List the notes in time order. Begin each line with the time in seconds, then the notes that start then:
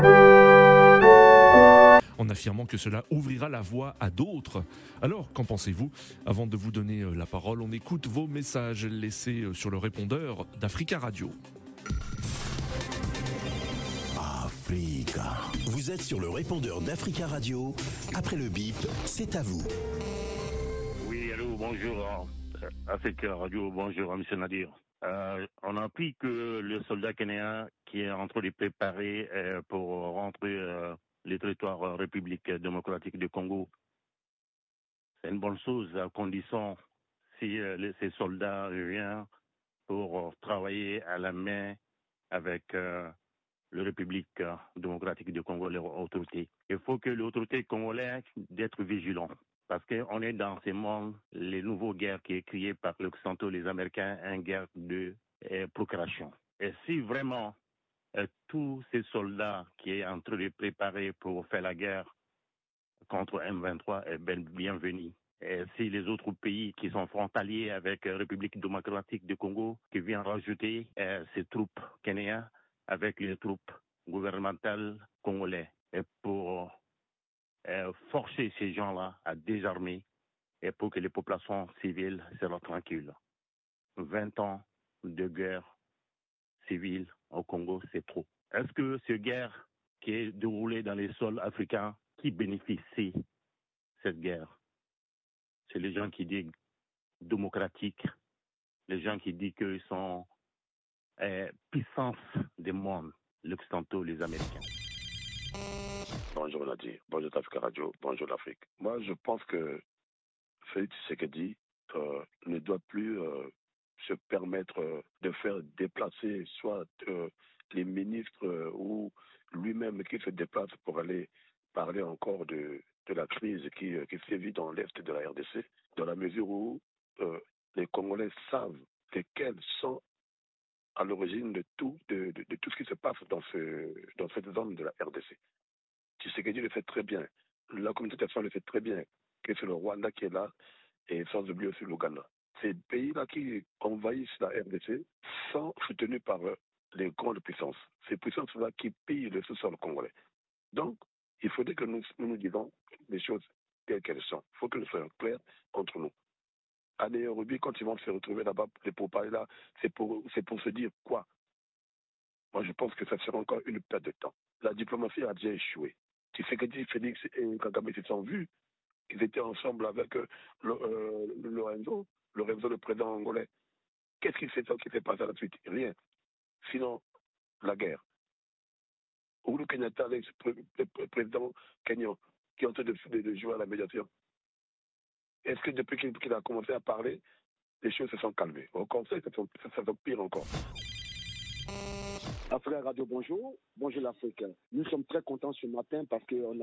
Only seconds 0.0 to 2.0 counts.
0.00 G3 G4 B4 G5
1.00 A3 F#4 C#5 A5
1.51 B3 D5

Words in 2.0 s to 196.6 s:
en affirmant que cela ouvrira la voie à d'autres. Alors, qu'en pensez-vous? Avant de vous donner euh, la parole, on écoute vos messages laissés euh, sur le répondeur d'Africa Radio. Africa. Vous êtes sur le répondeur d'Africa Radio. Après le bip, c'est à vous. Oui, allô, bonjour. euh, Africa Radio, bonjour, M. Nadir. Euh, on a appris que le soldat kenyaan qui est en train de préparer euh, pour rentrer euh, les territoires euh, République démocratique du Congo, c'est une bonne chose à condition si euh, ces soldats viennent pour travailler à la main avec la République démocratique du Congo, les autorités. Il faut que les autorités congolaises d'être vigilants. Parce qu'on est dans ce monde, les nouveaux guerres qui est créées par l'Occidentaux, les Américains, une guerre de euh, procuration. Et si vraiment euh, tous ces soldats qui est en train de préparer pour faire la guerre contre M23 est ben- bienvenue. Et si les autres pays qui sont frontaliers avec la République démocratique du Congo, qui viennent rajouter euh, ces troupes kenyans avec les troupes gouvernementales congolaises, et pour euh, forcer ces gens-là à désarmer et pour que les populations civiles soient tranquilles. 20 ans de guerre civile au Congo, c'est trop. Est-ce que cette guerre qui est déroulée dans les sols africains, qui bénéficie cette guerre? C'est les gens qui disent démocratiques, les gens qui disent qu'ils sont euh, puissance du monde, l'Occidentaux, les Américains. Bonjour Nadir, bonjour Africa Radio, bonjour l'Afrique. Moi, je pense que Félix Tshisekedi euh, ne doit plus euh, se permettre euh, de faire déplacer soit les ministres ou lui-même qui se déplace pour aller parler encore de, la crise qui, qui sévit dans l'Est de la RDC, dans la mesure où les Congolais savent lesquels sont à l'origine de tout, de tout ce qui se passe dans, ce, dans cette zone de la RDC. Tshisekedi le fait très bien. La communauté internationale le fait très bien. Que c'est le Rwanda qui est là et sans oublier aussi l'Ouganda. Ces pays-là qui envahissent la RDC sont soutenus par euh, les grandes puissances. Ces puissances-là qui pillent le sous-sol congolais. Donc, il faudrait que nous nous, nous disions les choses telles qu'elles sont. Il faut que nous soyons clairs entre nous. À Nairobi, quand ils vont se retrouver là-bas pour parler là, c'est pour, c'est pour se dire quoi? Moi, je pense que ça sera encore une perte de temps. La diplomatie a déjà échoué. Tshisekedi, Félix et Kagame se sont vus. Ils étaient ensemble avec euh, le, euh, Lorenzo, Lorenzo, le président angolais. Qu'est-ce qui s'est passé à la suite? Rien. Sinon, la guerre. Uhuru Kenyatta, l'ex-président kenyan, qui est en train de, jouer à la médiation. Est-ce que depuis qu'il a commencé à parler, les choses se sont calmées? Au contraire, ça ça- pire encore. Afrique Radio, bonjour. Bonjour l'Afrique. Nous sommes très contents ce matin parce qu'on